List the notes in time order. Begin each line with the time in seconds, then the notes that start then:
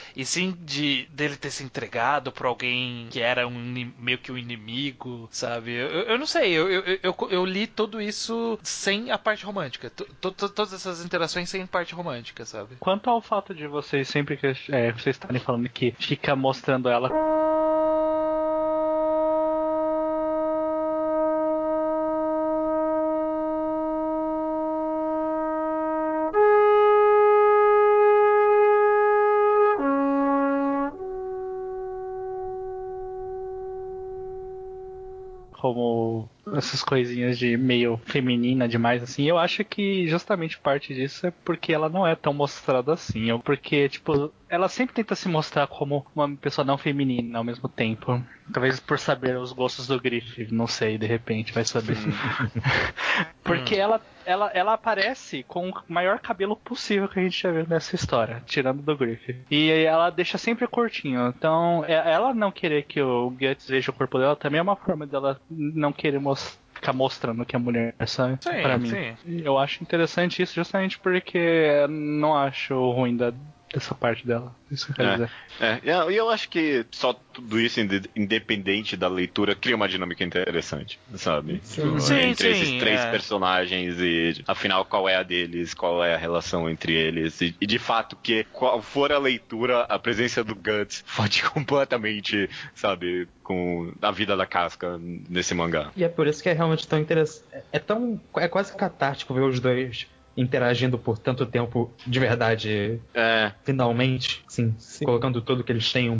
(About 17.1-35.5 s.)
17.10 D#4
26.33 G#4
29.78 C#4
30.92 F#4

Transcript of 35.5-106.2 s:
como essas coisinhas de meio feminina demais assim, eu acho que justamente parte disso é porque ela não é tão mostrada assim, ou porque tipo ela sempre tenta se mostrar como uma pessoa não feminina ao mesmo tempo. Talvez por saber os gostos do Griff, não sei, de repente, vai saber. Porque ela, ela, ela aparece com o maior cabelo possível que a gente já viu nessa história, tirando do Griff. E ela deixa sempre curtinho. Então, é- ela não querer que o Guts veja o corpo dela também é uma forma dela não querer mostrar. Ficar mostrando que é mulher, sabe? Sim, pra mim. sim. Eu acho interessante isso justamente porque não acho ruim da, dessa parte dela. Isso que eu quero É. dizer. É, e eu- acho que só tudo isso, inde- independente da leitura, cria uma dinâmica interessante, sabe? Tipo, Sim, entre sim, esses três é. personagens e, afinal, qual é a deles, qual é a relação entre eles. E, e, de fato, que qual for a leitura, a presença do Guts fode completamente, sabe, com a vida da casca nesse mangá. E é por isso que é realmente tão interessante. É tão. É quase catártico ver os dois interagindo por tanto tempo de verdade, É, finalmente, sim, colocando tudo que eles têm um